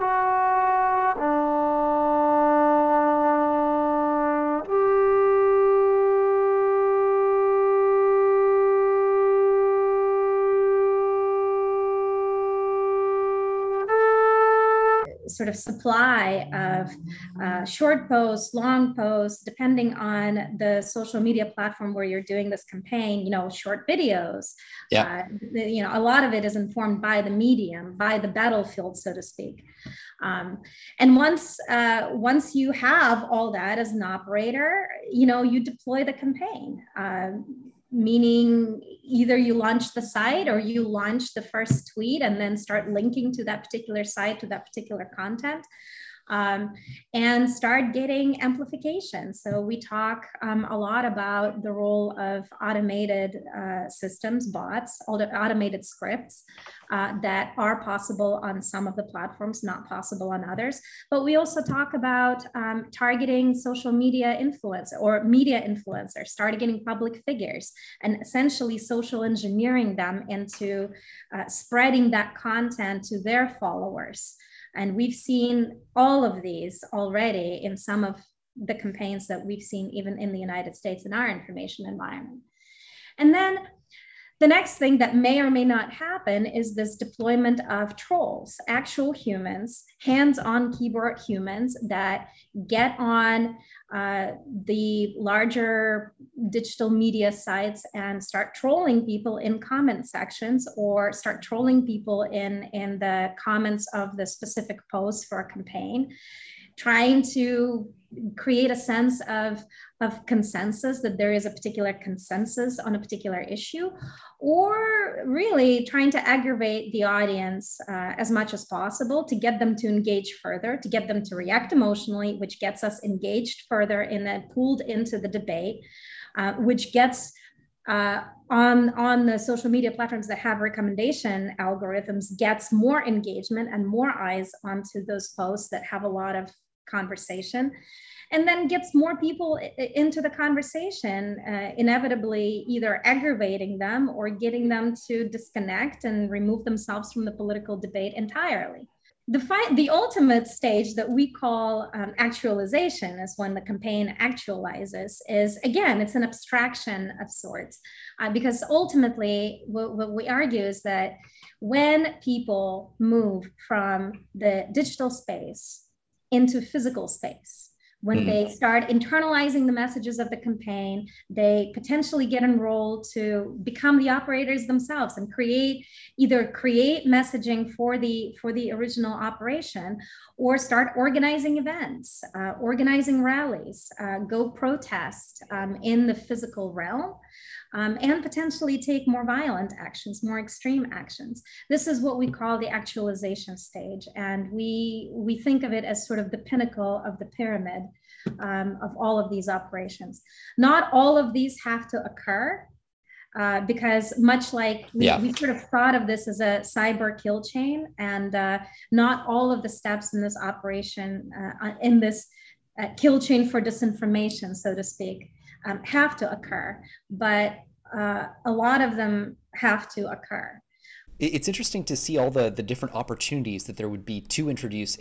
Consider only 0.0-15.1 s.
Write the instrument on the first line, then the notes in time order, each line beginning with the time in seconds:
trombone
0.00 F#4
1.18 D4
4.64 G4
13.87 A4